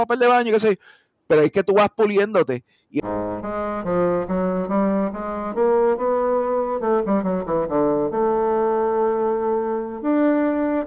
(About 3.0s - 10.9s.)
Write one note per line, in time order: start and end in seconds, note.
3.03 3.42 G#2
3.42 3.83 G#3
3.83 4.26 F3
4.27 4.68 F#3
4.68 5.11 G3
5.13 5.54 G#3
5.54 5.97 A#3
5.97 6.80 B3
6.80 7.01 A3
7.05 7.23 G3
7.23 7.44 F#3
7.45 7.66 E3
7.68 8.11 D3
8.11 10.01 A3
10.01 10.86 D4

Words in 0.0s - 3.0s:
papel de baño, qué sé pero es que tú vas puliéndote y